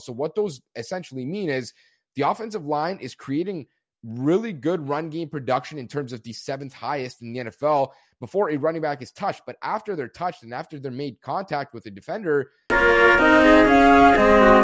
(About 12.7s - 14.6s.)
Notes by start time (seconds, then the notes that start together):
12.70 A#3 F4 A#4 C#5
13.18 C4 D#4 D#5
13.44 G#4
13.65 C#4 F5
14.15 G#3 C4 D#5
14.40 F#4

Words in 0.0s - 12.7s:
So what those essentially mean is the offensive line is creating really good run game production in terms of the seventh highest in the NFL before a running back is touched. But after they're touched and after they're made contact with a defender,